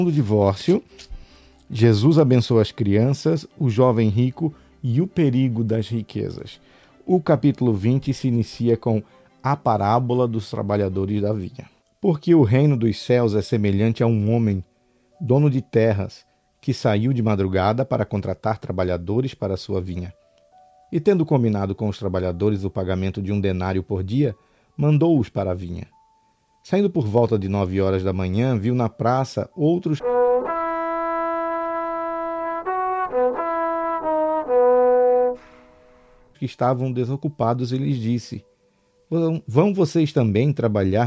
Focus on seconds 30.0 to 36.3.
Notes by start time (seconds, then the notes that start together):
30.00 B3
30.46 E4
32.65 F#4
33.10 B3
33.37 E4
34.02 D#4
34.46 B3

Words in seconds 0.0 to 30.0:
do divórcio, Jesus abençoa as crianças, o jovem rico e o perigo das riquezas. O capítulo 20 se inicia com a parábola dos trabalhadores da vinha. Porque o reino dos céus é semelhante a um homem, dono de terras, que saiu de madrugada para contratar trabalhadores para sua vinha. E tendo combinado com os trabalhadores o pagamento de um denário por dia, mandou-os para a vinha. Saindo por volta de nove horas da manhã, viu na praça outros